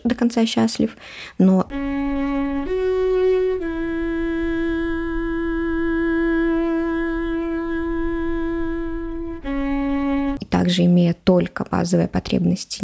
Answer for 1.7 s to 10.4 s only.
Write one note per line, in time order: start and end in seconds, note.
1.70 2.66 C#4
2.66 3.59 F#4
3.59 9.40 E4
9.44 10.37 C#4